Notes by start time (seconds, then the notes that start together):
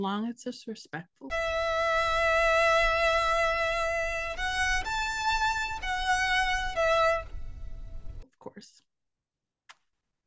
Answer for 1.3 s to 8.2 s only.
1.30 E5
4.36 F#5
4.84 A5
5.82 F#5
6.75 E5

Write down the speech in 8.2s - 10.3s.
of course.